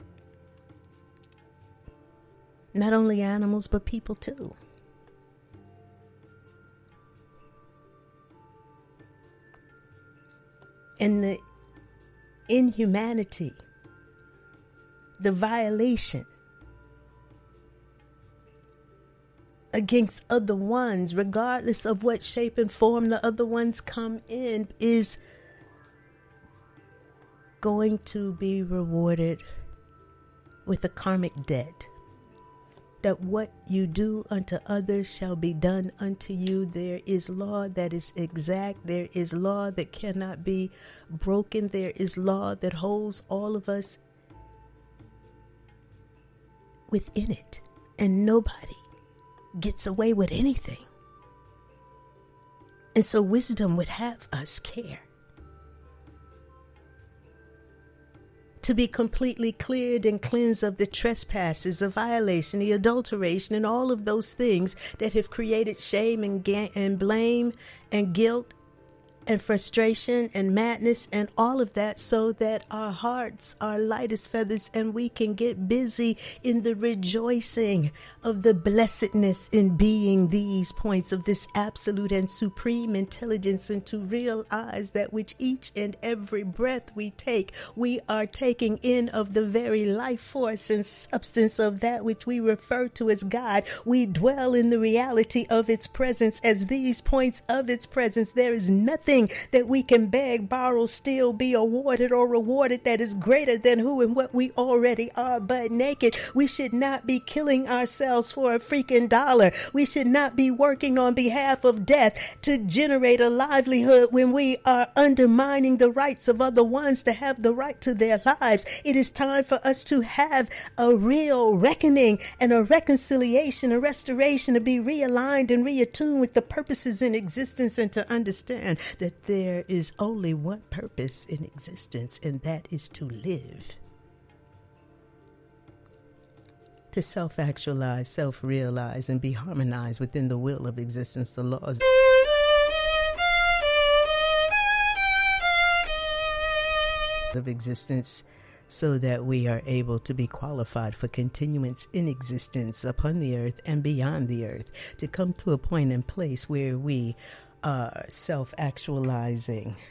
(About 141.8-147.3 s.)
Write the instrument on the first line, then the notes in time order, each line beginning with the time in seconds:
violin
141.80 C5
142.24 D5
142.69 D#5
143.17 F5
143.61 D5
144.05 D#5
144.50 G#5
144.95 G5
145.40 F5
145.86 D#5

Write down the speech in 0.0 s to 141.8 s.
Not only animals, but people too. And the inhumanity the violation against other ones, regardless of what shape and form the other ones come in, is going to be rewarded with a karmic debt. That what you do unto others shall be done unto you. There is law that is exact. There is law that cannot be broken. There is law that holds all of us within it, and nobody gets away with anything. And so wisdom would have us care. To be completely cleared and cleansed of the trespasses, the violation, the adulteration, and all of those things that have created shame and, ga- and blame and guilt and frustration and madness and all of that so that our hearts are light as feathers and we can get busy in the rejoicing of the blessedness in being these points of this absolute and supreme intelligence and to realize that which each and every breath we take, we are taking in of the very life force and substance of that which we refer to as God. We dwell in the reality of its presence as these points of its presence. There is nothing that we can beg, borrow, steal, be awarded or rewarded that is greater than who and what we already are, but naked. We should not be killing ourselves for a freaking dollar. We should not be working on behalf of death to generate a livelihood when we are undermining the rights of other ones to have the right to their lives. It is time for us to have a real reckoning and a reconciliation, a restoration, to be realigned and reattuned with the purposes in existence and to understand that there is only one purpose in existence, and that is to live. To self actualize, self realize, and be harmonized within the will of existence, the laws